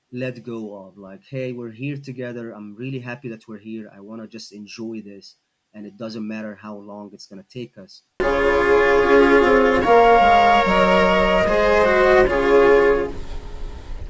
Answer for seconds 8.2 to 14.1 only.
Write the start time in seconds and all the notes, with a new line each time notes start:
8.20 C#3 F4 G#4 C#5
9.03 C#4
9.42 C4
9.81 A#3 A#4 C#5 F5
10.20 G#3
10.65 F#3 D#5
11.45 G#3 G#4 C5
11.84 F#4
12.26 C#3 F4 G#4 C#5